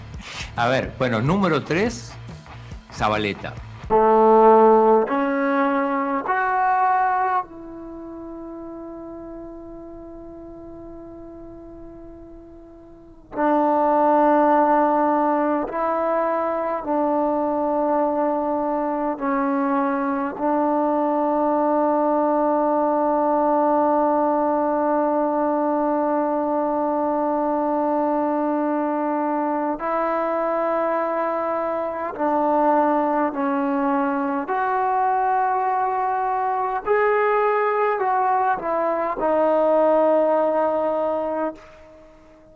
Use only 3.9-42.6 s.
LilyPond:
\new Staff \with { instrumentName = "trombone" } { \time 4/4 \tempo 4 = 51 a4 cis'4 fis'4 e'4~ | e'1 | d'2 e'4 d'4~ | d'4 cis'4 d'2~ |
d'1~ | d'2 e'2 | d'4 cis'4 fis'2 | gis'4 fis'8 e'8 dis'2 | }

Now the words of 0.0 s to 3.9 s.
A ver, bueno, número 3, Zabaleta.